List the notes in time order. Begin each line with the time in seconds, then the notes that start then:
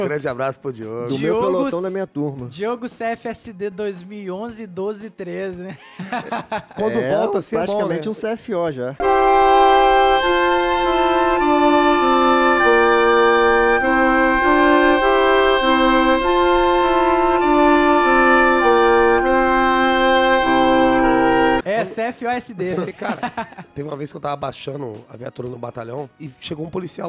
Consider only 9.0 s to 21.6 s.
9.00 E4 G4 C5 G5
10.21 F4 A5
10.83 E4
11.40 D4 D5
12.00 C4
12.58 A#3 G5
13.79 C4 E4 C5
14.39 D4 F4
15.00 E4 G4
15.60 C4 E4
16.20 F4 A5
16.81 E4
17.40 D4 D5
18.03 C4
18.60 A#3 G5
19.21 C4 C5
20.42 C3 E4
21.02 A#4